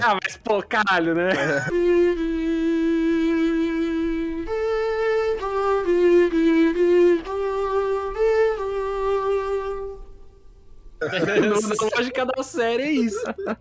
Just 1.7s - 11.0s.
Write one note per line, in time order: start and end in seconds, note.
1.70 2.16 F4
2.16 4.47 E4
4.47 5.39 A4
5.39 5.84 G4
5.84 6.30 F4
6.31 6.74 E4
6.74 7.20 F4
7.26 8.15 G4
8.15 8.57 A4
8.57 9.95 G4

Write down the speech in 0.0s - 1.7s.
Ah, mas pô, caralho, né?